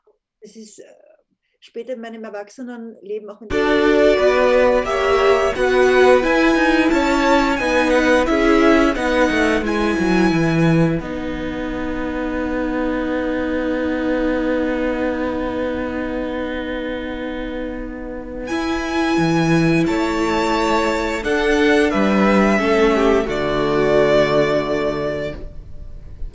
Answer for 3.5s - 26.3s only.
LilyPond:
<<
  \new Staff \with { instrumentName = "violin" } { \time 4/4 \tempo 4 = 88 d''2 e''4 fis''4 | gis''4 a''4 gis''8 fis''8 e''4 | fis''4 gis''2 fis''4~ | fis''1~ |
fis''1~ | fis''2 gis''2 | a''2 fis''4 e''4~ | e''4 d''2. | }
  \new Staff \with { instrumentName = "violin" } { \time 4/4 a'4 b'4 cis''4 b'4~ | b'4 cis''4 b'4 gis'4 | b'1~ | b'1~ |
b'1~ | b'1 | cis''2 a'4 b'4 | a'8 g'8 fis'2. | }
  \new Staff \with { instrumentName = "viola" } { \time 4/4 fis'2 g'4 fis'4 | e'2 dis'4 e'4 | dis'4 e'2 dis'4~ | dis'1~ |
dis'1~ | dis'2 e'2~ | e'2 d'2 | cis'4 a2. | }
  \new Staff \with { instrumentName = "cello" } { \time 4/4 d'4 b4 ais4 b4 | e'8 dis'8 cis'4 b4 cis'4 | b8 a8 gis8 fis8 e4 b4~ | b1~ |
b1~ | b2 e'4 e4 | a2 d'4 g4 | a4 d2. | }
>>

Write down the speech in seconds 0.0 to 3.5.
Es ist äh, später in meinem Erwachsenenleben, auch wenn